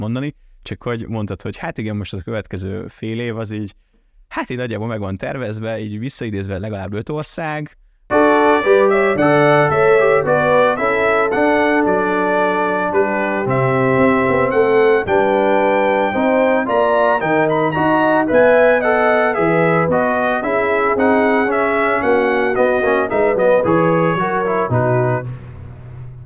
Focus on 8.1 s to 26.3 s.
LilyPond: <<
  \new Staff \with { instrumentName = "trumpet" } { \time 4/4 \tempo 4 = 112 d''4. e''8 fis''4 e''4 | d''4 e''4 fis''4 d''4~ | d''4 b'4 e''2 | fis''4 g''2. |
ais''4 g''8 b''8 ais''4 gis''4 | fis''4 e''4 dis''4 e''4 | fis''4 e''4 fis''4 dis''4 | e''8 dis''8 cis''2 b'4 | }
  \new Staff \with { instrumentName = "horn" } { \time 4/4 a'4 b'8 cis''8 d''4 cis''4 | b'4 a'2.~ | a'4 g'2. | a'4 b'2 c''4 |
d''4 ais'4 dis''4 e''4 | dis''4 b'2 gis'4~ | gis'2 fis'2 | b'2 ais'4 fis'4 | }
  \new Staff \with { instrumentName = "trombone" } { \time 4/4 fis'4 g'4 a'4. g'8 | fis'4 e'4 d'2~ | d'2 c'2~ | c'4 d'2 dis'4 |
f'4 dis'4 fis'4 b'4 | a'4 gis'4 fis'4 e'4 | dis'4 cis'2 b8 cis'8 | dis'8 b8 gis'4 fis'8 e'8 dis'4 | }
  \new Staff \with { instrumentName = "tuba" } { \time 4/4 d'4 g4 d4 a4 | b4 cis'4 d'4 fis4~ | fis4 g4 c4 c'8 b8 | a4 g2 c'4 |
ais4 dis4 dis'4 b4~ | b4 e4 b4 cis'4 | c'4 cis'4 ais4 b8 ais8 | gis8 fis8 e4 fis4 b,4 | }
>>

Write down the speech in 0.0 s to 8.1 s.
mondani, csak hogy mondtad, hogy hát igen, most a következő fél év az így, hát így nagyjából meg van tervezve, így visszaidézve legalább öt ország,